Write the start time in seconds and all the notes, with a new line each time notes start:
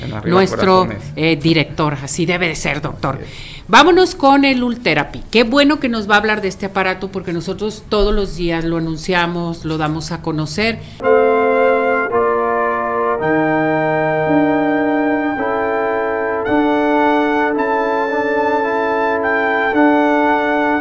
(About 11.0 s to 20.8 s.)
11.00 A3 C4 C5 F5
12.10 A#3 F4 A#4 D5
13.18 D#3 D#4 G5
14.26 D4
15.36 C#4 E4 A4
16.44 D4 F#5
17.53 C#4 E4 A5
18.09 D4
18.62 E4
19.22 G5
19.72 D4 F#5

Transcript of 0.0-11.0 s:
nuestro eh, director. Así debe de ser, doctor. Vámonos con el Ultherapy. Qué bueno que nos va a hablar de este aparato porque nosotros todos los días lo anunciamos, lo damos a conocer